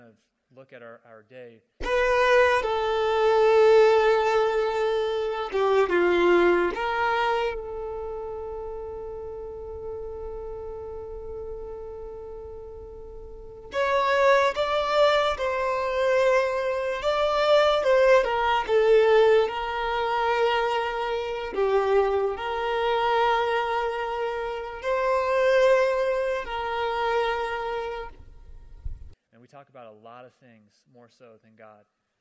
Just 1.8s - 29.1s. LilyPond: \new Staff \with { instrumentName = "violin" } { \time 4/4 \tempo 4 = 73 b'4 a'2.~ | a'8 g'8 f'4 ais'4 a'4~ | a'1~ | a'2~ a'8 cis''4 d''8~ |
d''8 c''2 d''4 c''8 | ais'8 a'4 ais'2~ ais'8 | g'4 ais'2. | c''2 ais'2 | }